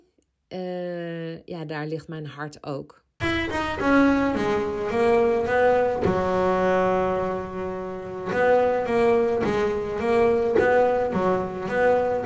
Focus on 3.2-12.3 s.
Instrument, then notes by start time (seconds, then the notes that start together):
double bass
3.21 E4
3.50 D#4
3.79 C#4
4.34 G#3
4.90 A#3
5.46 B3
6.04 F#3
8.32 B3
8.86 A#3
9.44 G#3
9.99 A#3
10.59 B3
11.12 F#3
11.68 B3